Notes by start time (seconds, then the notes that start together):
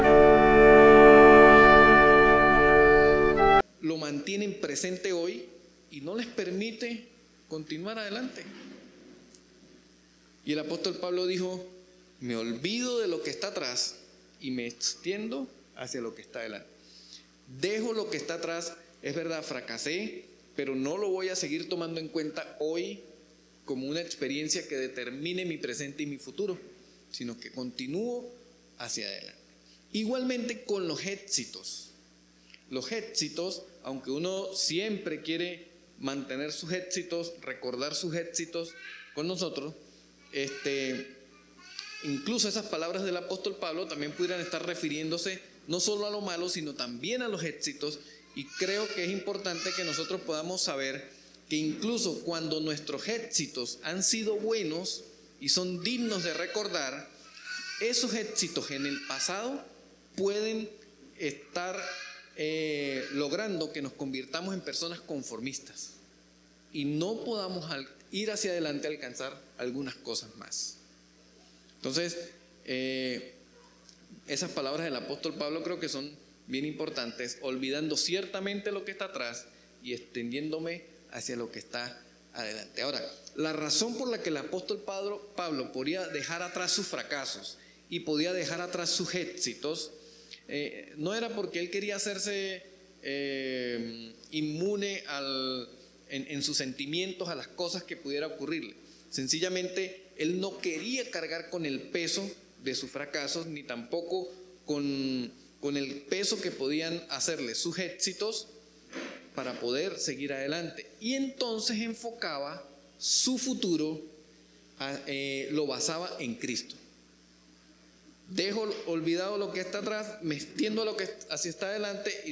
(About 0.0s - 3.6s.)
0.00 D3 A3 F#4 D5
3.35 G4 E5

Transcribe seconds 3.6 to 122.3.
lo mantienen presente hoy y no les permite continuar adelante. Y el apóstol Pablo dijo, me olvido de lo que está atrás y me extiendo hacia lo que está adelante. Dejo lo que está atrás, es verdad, fracasé, pero no lo voy a seguir tomando en cuenta hoy como una experiencia que determine mi presente y mi futuro, sino que continúo hacia adelante. Igualmente con los éxitos. Los éxitos, aunque uno siempre quiere mantener sus éxitos, recordar sus éxitos con nosotros, este, incluso esas palabras del apóstol Pablo también pudieran estar refiriéndose no solo a lo malo, sino también a los éxitos. Y creo que es importante que nosotros podamos saber que incluso cuando nuestros éxitos han sido buenos y son dignos de recordar, esos éxitos en el pasado pueden estar eh, logrando que nos convirtamos en personas conformistas y no podamos ir hacia adelante a alcanzar algunas cosas más. Entonces, eh, esas palabras del apóstol Pablo creo que son bien importantes, olvidando ciertamente lo que está atrás y extendiéndome hacia lo que está adelante. Ahora, la razón por la que el apóstol Pablo, Pablo podía dejar atrás sus fracasos y podía dejar atrás sus éxitos, eh, no era porque él quería hacerse eh, inmune en, sus sentimientos a las cosas que pudiera ocurrirle. Sencillamente, él no quería cargar con el peso de sus fracasos, ni tampoco con, con el peso que podían hacerle sus éxitos para poder seguir adelante. Y entonces enfocaba su futuro, eh, lo basaba en Cristo. Dejo olvidado lo que está atrás, me extiendo a lo que así está adelante y